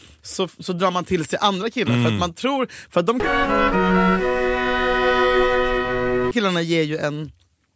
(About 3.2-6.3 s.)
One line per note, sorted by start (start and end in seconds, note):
3.20 3.44 A#3
3.20 3.73 C#4
3.20 3.46 C#5
3.20 3.47 F#5
3.46 3.69 G#3
3.46 3.71 B4
3.46 3.71 E5
3.71 4.19 F#3
3.71 6.31 F#4
3.71 4.18 A#4
3.71 3.93 D#5
3.93 4.17 E5
4.18 5.85 B3
4.18 6.31 B4
4.18 6.31 D#5
5.85 6.31 B2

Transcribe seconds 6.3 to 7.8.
killarna ger ju en